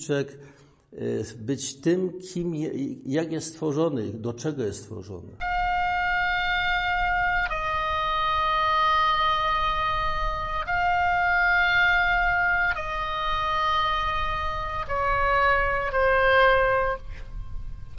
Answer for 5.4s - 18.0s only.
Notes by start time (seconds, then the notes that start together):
5.40 F5
7.49 D#5
10.66 F5
12.75 D#5
14.87 C#5
15.92 C5